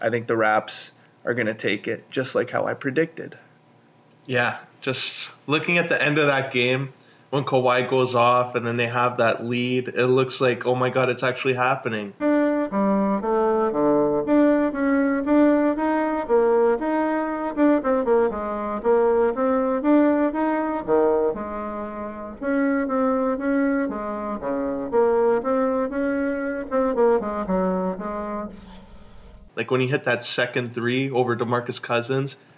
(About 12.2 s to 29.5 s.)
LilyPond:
\new Staff \with { instrumentName = "bassoon" } { \time 4/4 \tempo 4 = 118 d'4 g4 a4 d4 | d'4 cis'4 d'4 dis'4 | ais4 dis'4. d'8 c'8 ais8 | gis4 ais4 c'4 d'4 |
dis'4 dis4 gis2 | cis'4 c'4 cis'4 gis4 | cis4 ais4 c'4 cis'4~ | cis'8 c'8 ais8 gis8 fis4 gis4 | }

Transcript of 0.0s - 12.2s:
I think the Raps are gonna take it, just like how I predicted. Yeah, just looking at the end of that game when Kawhi goes off and then they have that lead, it looks like oh my god, it's actually happening.